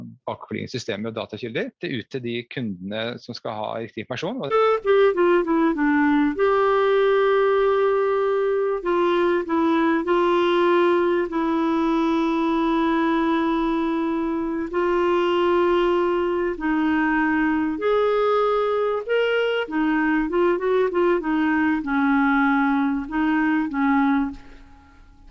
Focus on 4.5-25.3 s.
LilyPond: \new Staff \with { instrumentName = "clarinet" } { \time 4/4 \tempo 4 = 97 a'8 g'8 f'8 e'8 d'4 g'4~ | g'2. f'4 | e'4 f'2 e'4~ | e'1~ |
e'8 f'2. dis'8~ | dis'4. gis'2 ais'8~ | ais'8 dis'4 f'8 fis'8 f'8 dis'4 | cis'2 dis'4 cis'4 | }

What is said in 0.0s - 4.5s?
bakenforliggende systemer og datakilder, til ut til de kundene som skal ha riktig informasjon, og